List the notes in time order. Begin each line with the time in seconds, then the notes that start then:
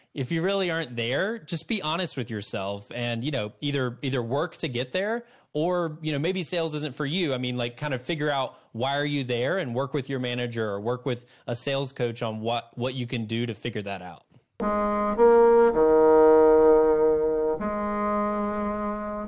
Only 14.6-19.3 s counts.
14.60 G#3
15.16 A#3
15.73 D#3
17.59 G#3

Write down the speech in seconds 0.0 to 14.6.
if you really aren't there, just be honest with yourself and, you know, either either work to get there or, you know, maybe sales isn't for you. I mean, like kind of figure out why are you there and work with your manager or work with a sales coach on what what you can do to figure that out.